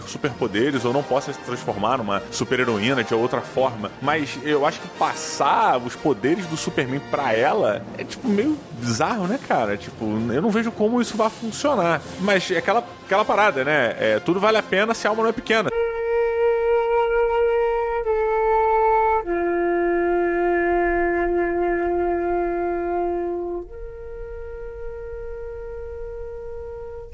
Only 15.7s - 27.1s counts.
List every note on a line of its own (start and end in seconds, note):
15.70 18.05 A#4
18.05 19.22 A4
19.22 23.63 F4
23.63 27.14 A#4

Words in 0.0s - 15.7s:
superpoderes ou não possa se transformar numa super-heroína de outra forma, mas eu acho que passar os poderes do Superman pra ela é, tipo, meio bizarro, né, cara? Tipo, eu não vejo como isso vai funcionar. Mas é aquela, aquela parada, né? É, tudo vale a pena se a alma não é pequena.